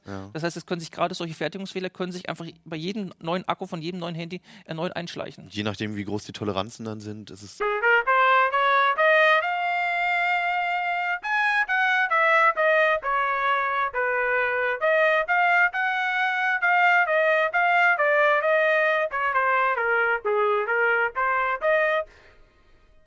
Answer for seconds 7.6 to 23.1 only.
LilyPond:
\new Staff \with { instrumentName = "trumpet" } { \time 4/4 \tempo 4 = 133 gis'8 ais'8 c''4 cis''4 dis''4 | f''1 | gis''4 fis''4 e''4 dis''4 | cis''2 b'2 |
dis''4 f''4 fis''2 | f''4 dis''4 f''4 d''4 | dis''4. cis''8 c''4 ais'4 | gis'4 ais'4 c''4 dis''4 | }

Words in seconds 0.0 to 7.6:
Ja. Das heißt, es können sich gerade solche Fertigungsfehler können sich einfach bei jedem neuen Akku von jedem neuen Handy erneut einschleichen. Je nachdem, wie groß die Toleranzen dann sind, ist es.